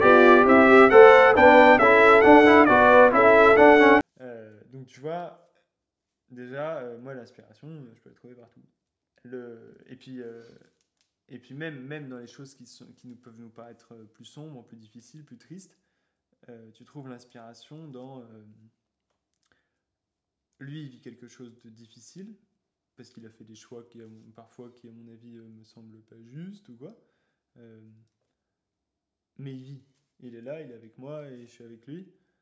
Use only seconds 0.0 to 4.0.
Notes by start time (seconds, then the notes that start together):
0.00 B3 F4 G4 D5
0.45 C4 E4 E5
0.68 G4
0.89 A3 A4 C5 F#5
1.33 B3 D4 B4 G5
1.77 C#4 E4 A4 E5
2.21 D4 F#5
2.45 E4
2.65 B3 F#4 B4 D5
3.11 C#4 E4 A4 E5
3.56 D4 F#5
3.79 C#4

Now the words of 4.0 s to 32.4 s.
euh, donc tu vois, déjà, euh, moi l'inspiration, euh, je peux la trouver partout. Le, et puis, euh, et puis même, même dans les choses qui, sont, qui nous peuvent nous paraître plus sombres, plus difficiles, plus tristes, tu trouves l'inspiration dans... lui, il vit quelque chose de difficile, parce qu'il a fait des choix qui, parfois, qui, à mon avis, me semblent pas justes ou quoi. Mais il vit. Il est là, il est avec moi et je suis avec lui.